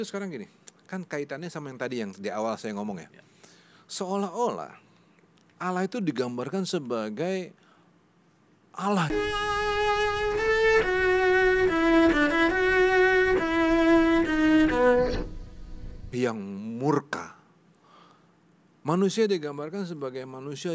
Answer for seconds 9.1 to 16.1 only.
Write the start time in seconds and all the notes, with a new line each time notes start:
9.10 G#4
10.38 A4
10.82 F#4
11.68 E4
12.12 D4
12.30 E4
12.50 F#4
13.38 E4
14.25 D#4
14.69 B3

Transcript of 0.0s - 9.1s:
sekarang gini? Kan kaitannya sama yang tadi yang di awal saya ngomong ya. Ya. Seolah-olah Allah itu digambarkan sebagai Allah